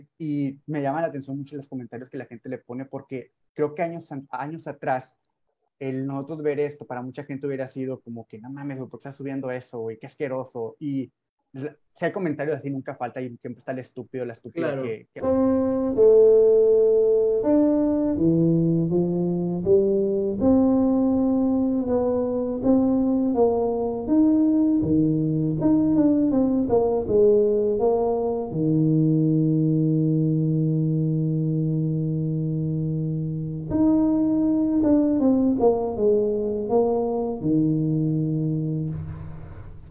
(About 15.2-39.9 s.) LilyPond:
\new Staff \with { instrumentName = "tuba" } { \time 4/4 \tempo 4 = 81 c'4 a2 d'4 | e4 f4 g4 c'4~ | c'4 b4 c'4 ais4 | dis'4 dis4 dis'8 d'8 c'8 ais8 |
gis4 ais4 dis2~ | dis1~ | dis4 dis'4. d'8 c'8 ais8 | gis4 ais4 dis2 | }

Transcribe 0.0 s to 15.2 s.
Y me llama la atención mucho los comentarios que la gente le pone porque creo que años, años atrás el nosotros ver esto para mucha gente hubiera sido como que no mames, ¿por qué estás subiendo eso, güey? Qué asqueroso. Y si hay comentarios así, nunca falta y siempre está el estúpido, la estúpida que, que,